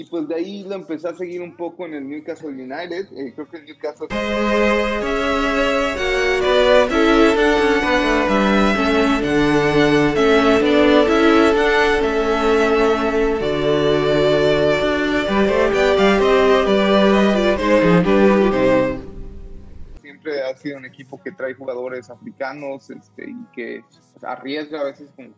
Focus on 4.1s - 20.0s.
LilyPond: <<
  \new Staff \with { instrumentName = "violin" } { \time 4/4 \tempo 4 = 129 dis''2 e''2 | fis''4 d''4 e''4 fis''4~ | fis''4 e''2 fis''4~ | fis''4 e''4 d''4 e''4 |
fis''4 e''2. | d''1~ | d''4 g''8 f''8 dis''4 d''4 | dis''8 d''8 c''4 b'4 c''4 | }
  \new Staff \with { instrumentName = "violin" } { \time 4/4 c''2 cis''2~ | cis''4 b'4 a'2 | b'2 a'2~ | a'1~ |
a'1~ | a'1 | b'8 c''8 d''4 c''4 b'4~ | b'4 c''8 gis'8 g'2 | }
  \new Staff \with { instrumentName = "viola" } { \time 4/4 gis'1 | fis'2 e'4 d'4~ | d'2 cis'4 d'4~ | d'4 cis'4 d'4 e'4 |
d'4 cis'2. | fis'1 | g'1~ | g'8 f'8 dis'4 d'8 dis'16 f'16 dis'4 | }
  \new Staff \with { instrumentName = "cello" } { \time 4/4 gis2 cis'2 | ais4 b4 cis'4 d'8 cis'8 | b8 a8 g4 a4 d4~ | d4 a4 b4 cis'4 |
d'4 a2. | d2. d'4 | g8 a8 b8 g8 c'4 g4~ | g4 gis8 f8 g4 c4 | }
>>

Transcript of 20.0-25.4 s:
siempre ha sido un equipo que trae jugadores africanos este, y que arriesga a veces con